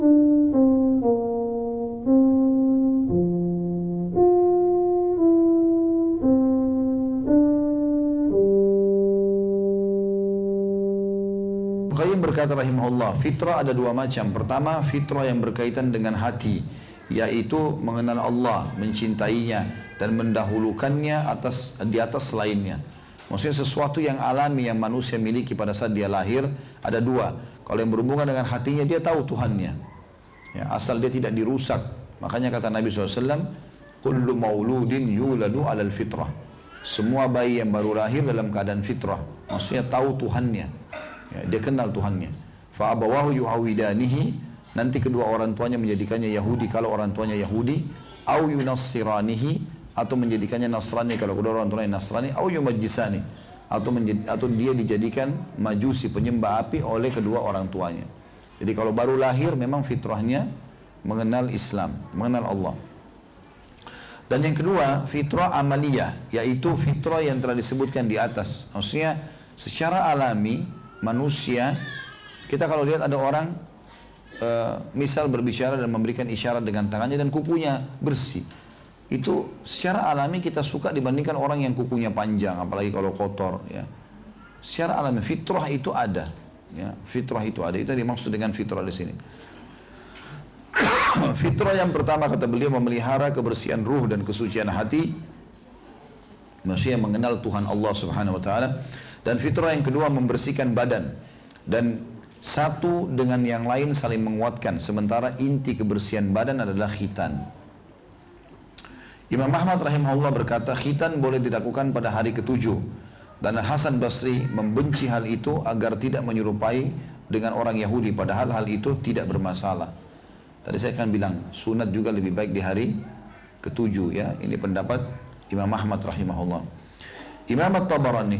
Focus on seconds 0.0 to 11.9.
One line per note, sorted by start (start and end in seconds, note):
0.00 0.52 D4
0.52 1.02 C4
1.02 2.05 A#3
2.05 3.08 C4
3.08 4.12 F3
4.15 5.17 F4
5.17 6.20 E4
6.22 7.25 C4
7.26 8.29 D4
8.30 11.91 G3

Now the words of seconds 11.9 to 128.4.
Qayyim berkata rahimahullah, fitrah ada dua macam. Pertama, fitrah yang berkaitan dengan hati, yaitu mengenal Allah, mencintainya dan mendahulukannya atas di atas lainnya. Maksudnya sesuatu yang alami yang manusia miliki pada saat dia lahir ada dua. Kalau yang berhubungan dengan hatinya dia tahu Tuhannya. Ya, asal dia tidak dirusak Makanya kata Nabi SAW, Kullu mauludin yuladu alal fitrah. Semua bayi yang baru lahir dalam keadaan fitrah. Maksudnya tahu Tuhannya. Ya, dia kenal Tuhannya. Fa'abawahu yuhawidanihi. Nanti kedua orang tuanya menjadikannya Yahudi kalau orang tuanya Yahudi. Au yunassiranihi. Atau menjadikannya Nasrani kalau kedua orang tuanya Nasrani. Au yumajisani. Atau, atau dia dijadikan majusi penyembah api oleh kedua orang tuanya. Jadi kalau baru lahir memang fitrahnya mengenal Islam, mengenal Allah. Dan yang kedua, fitrah amaliyah, yaitu fitrah yang telah disebutkan di atas. Maksudnya, secara alami, manusia, kita kalau lihat ada orang, uh, misal berbicara dan memberikan isyarat dengan tangannya dan kukunya bersih. Itu secara alami kita suka dibandingkan orang yang kukunya panjang, apalagi kalau kotor. Ya. Secara alami, fitrah itu ada. Ya, fitrah itu ada. Itu dimaksud dengan fitrah di sini. Fitrah yang pertama kata beliau memelihara kebersihan ruh dan kesucian hati. Maksudnya mengenal Tuhan Allah Subhanahu wa taala dan fitrah yang kedua membersihkan badan dan satu dengan yang lain saling menguatkan sementara inti kebersihan badan adalah khitan. Imam Ahmad rahimahullah berkata khitan boleh dilakukan pada hari ketujuh dan Hasan Basri membenci hal itu agar tidak menyerupai dengan orang Yahudi padahal hal itu tidak bermasalah. Tadi saya akan bilang sunat juga lebih baik di hari ketujuh ya. Ini pendapat Imam Ahmad rahimahullah. Imam At-Tabarani